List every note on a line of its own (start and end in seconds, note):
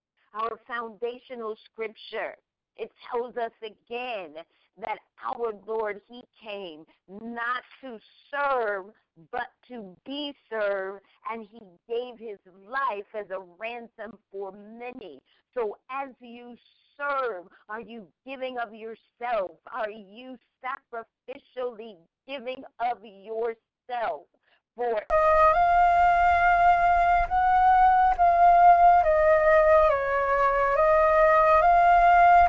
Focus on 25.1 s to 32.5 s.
25.10 25.53 D#5
25.53 27.27 F5
27.27 28.14 F#5
28.17 29.03 F5
29.03 29.89 D#5
29.89 30.76 C#5
30.76 31.61 D#5
31.61 32.48 F5